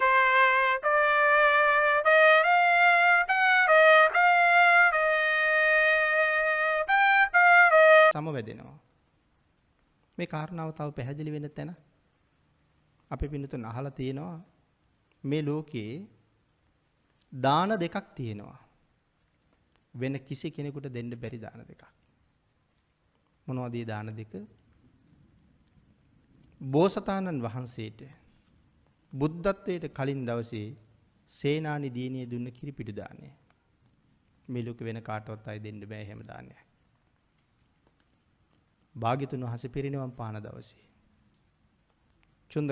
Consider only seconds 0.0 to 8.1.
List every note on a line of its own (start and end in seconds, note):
0.00 0.81 C5
0.83 2.04 D5
2.04 2.43 D#5
2.43 3.25 F5
3.28 3.67 F#5
3.67 4.08 D#5
4.13 4.91 F5
4.91 6.87 D#5
6.87 7.28 G5
7.33 7.70 F5
7.70 8.11 D#5